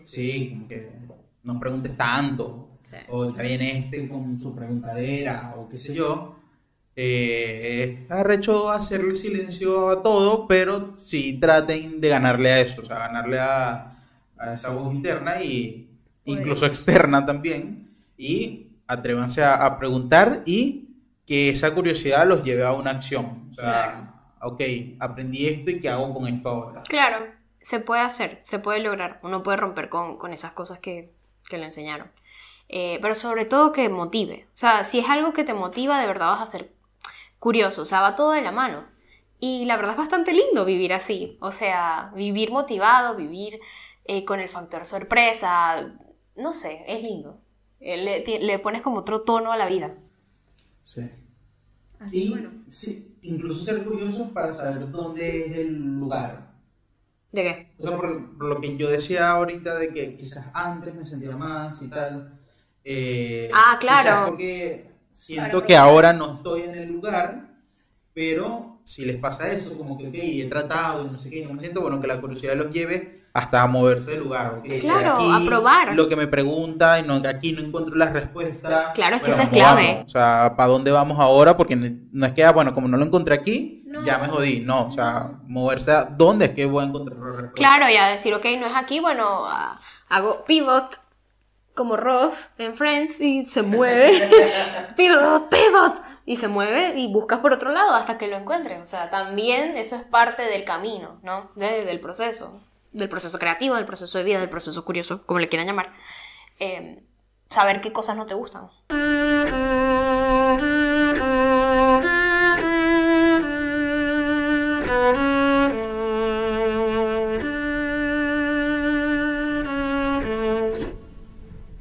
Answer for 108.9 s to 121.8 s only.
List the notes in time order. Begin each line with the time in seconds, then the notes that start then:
108.90 D4
109.49 C4
110.59 D4
111.18 C4
112.02 F4
112.60 E4
113.41 D4
114.87 B3
115.14 C#4
115.70 A3
117.41 D4
119.65 C#4
120.23 A3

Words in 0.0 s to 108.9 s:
sí, como que no preguntes tanto, o ya viene este con su preguntadera, o qué sé yo. Eh, es arrecho hacerle silencio a todo, pero sí traten de ganarle a eso, o sea, ganarle a, a esa voz interna y. incluso externa también, y atrévanse a, a preguntar y que esa curiosidad los lleve a una acción. O sea, ok, aprendí esto y qué hago con esto ahora. Claro, se puede hacer, se puede lograr. Uno puede romper con, con esas cosas que, que le enseñaron. Eh, pero sobre todo que motive. O sea, si es algo que te motiva, de verdad vas a ser curioso. O sea, va todo de la mano. Y la verdad es bastante lindo vivir así. O sea, vivir motivado, vivir eh, con el factor sorpresa. No sé, es lindo. Eh, Le, le pones como otro tono a la vida. Sí. Así Y bueno. sí, incluso ser curioso para saber dónde es el lugar. ¿De qué? O sea, por, por lo que yo decía ahorita de que quizás antes me sentía más y tal. eh, Ah, claro. porque siento que ahora no estoy en el lugar, pero si les pasa eso, como que, ok, he tratado y no sé qué, y no me siento, bueno, que la curiosidad los lleve hasta moverse del lugar. ok, si Claro, aquí a probar. Lo que me pregunta y no, aquí no encuentro la respuesta. Claro, es que eso es clave. O sea, ¿para dónde vamos ahora? Porque no es que, ah, bueno, como no lo encontré aquí, No. ya me jodí. No, o sea, moverse a dónde es que voy a encontrar la respuesta. Claro, ya decir, ok, no es aquí, bueno, hago pivot como Ross en Friends y se mueve. pivot, pivot. Y se mueve y buscas por otro lado hasta que lo encuentres. O sea, también eso es parte del camino, ¿no? De- del proceso. Del proceso creativo, del proceso de vida, del proceso curioso, como le quieran llamar. Eh, saber qué cosas no te gustan.